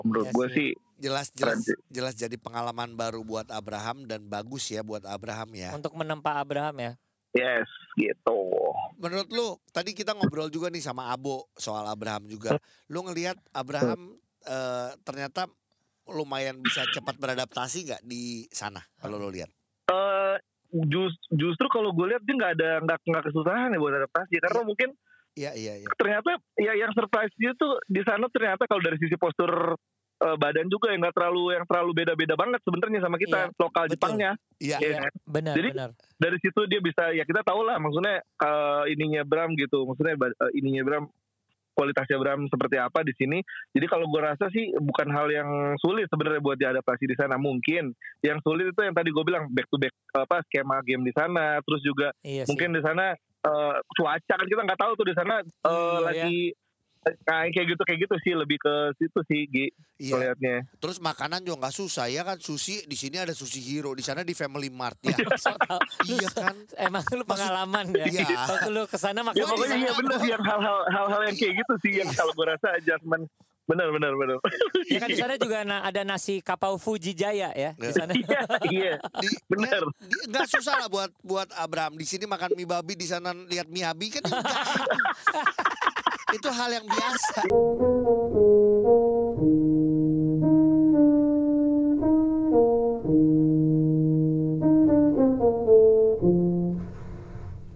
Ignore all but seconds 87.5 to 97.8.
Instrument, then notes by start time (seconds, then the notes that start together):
tuba
87.50 A#3
87.79 B3
88.04 A#3
88.33 G#3
88.84 A#3
89.37 D#3
90.41 D#4
90.92 D4
92.01 D#4
92.51 A#3
93.04 D#3
94.61 D#4
94.87 D4
95.16 C4
95.40 A#3
95.65 A3
96.22 F3